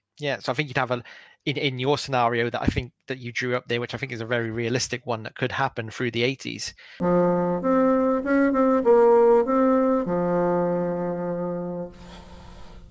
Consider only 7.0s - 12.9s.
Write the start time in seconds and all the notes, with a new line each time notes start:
7.00 F3
7.61 C4
8.24 C#4
8.52 C4
8.83 A#3
9.45 C4
10.05 F3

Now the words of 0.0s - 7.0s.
Yeah, so I think you'd have a in, in your scenario that I think that you drew up there, which I think is a very realistic one that could happen through the eighties.